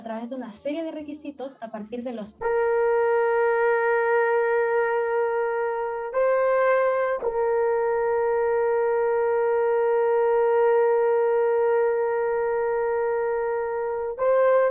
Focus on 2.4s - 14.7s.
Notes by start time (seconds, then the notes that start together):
2.41 A#4
6.13 C5
7.22 A#4
14.18 C5